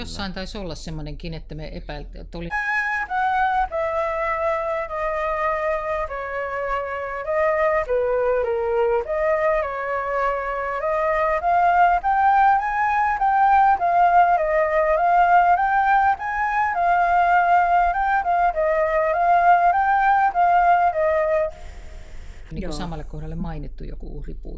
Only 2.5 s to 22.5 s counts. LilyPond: \new Staff \with { instrumentName = "flute" } { \time 4/4 \tempo 4 = 101 gis''4 fis''4 e''2 | dis''2 cis''2 | dis''4 b'4 ais'4 dis''4 | cis''2 dis''4 f''4 |
g''4 gis''4 g''4 f''4 | dis''4 f''4 g''4 gis''4 | f''2 g''8 f''8 dis''4 | f''4 g''4 f''4 dis''4 | }